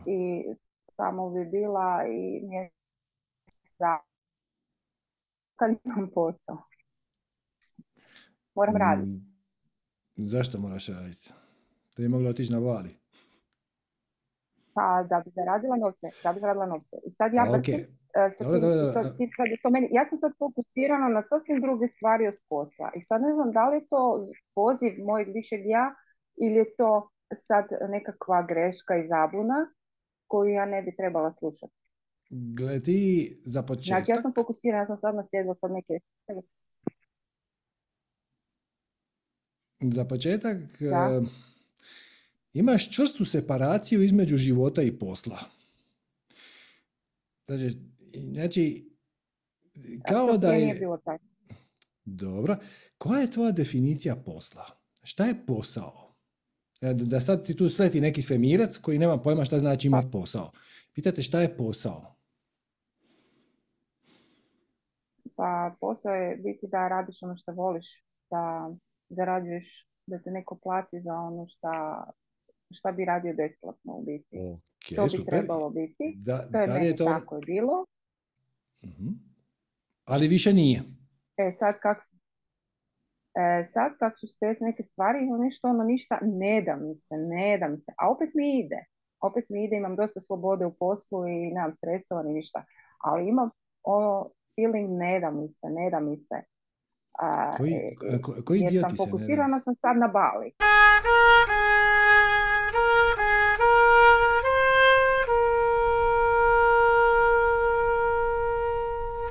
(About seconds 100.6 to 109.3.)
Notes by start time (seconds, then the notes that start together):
100.60 G#4
101.04 A#4
101.47 G#4
102.73 A#4
103.16 G#4
103.58 A#4
104.43 C5
105.27 A#4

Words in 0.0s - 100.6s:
i tamo bi bila i mjesec dana. Kad imam posao. Moram raditi. Mm, Zašto moraš raditi? Da bi mogla otići na Bali. Pa da bi zaradila novce, da bi zaradila novce. I sad ja A, sa tim- ti sad to meni, ja sam sad fokusirana na sasvim druge stvari od posla. I sad ne znam da li je to poziv mojeg višeg ja ili je to sad nekakva greška i zabuna koju ja ne bi trebala slušati. Gle, ti za početak, Znači ja sam fokusirana, ja sam sad naslijedila sad neke... za početak Da. e, imaš čvrstu separaciju između života i posla. Znači, znači kao to da nije je... bilo tako. Dobro. Koja je tvoja definicija posla? Šta je posao? E, Da da sad ti tu sleti neki svemirac koji nema pojma šta znači imati posao. Pitate šta je posao? Pa posao je biti da radiš ono što voliš, da zarađuješ, da te neko plati za ono šta, šta bi radio besplatno u biti. Ok, to bi super. trebalo biti. Da, To je da meni je to... tako je bilo. Mhm. Ali više nije. E sad kak, s- e, sad kak su te neke stvari, nešto ono ništa, ne da mi se, ne da mi se, a opet mi ide. Opet mi ide, imam dosta slobode u poslu i nemam stresova ni ništa. Ali imam ono feeling ne da mi se, ne da mi se. A, Koji, e, ko- koji jer dio sam ti se ne da? fokusirana sam sad na Bali.